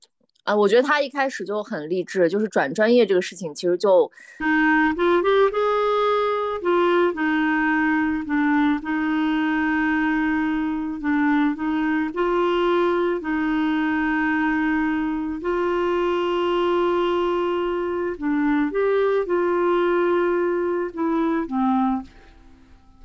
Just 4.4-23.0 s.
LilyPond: \new Staff \with { instrumentName = "clarinet" } { \time 4/4 \tempo 4 = 109 dis'4 f'8 g'8 gis'2 | f'4 dis'2 d'4 | dis'1 | d'4 dis'4 f'2 |
dis'1 | f'1~ | f'4 d'4 g'4 f'4~ | f'2 e'4 c'4 | }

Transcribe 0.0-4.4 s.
啊，我觉得他一开始就很励志，就是转专业这个事情，其实就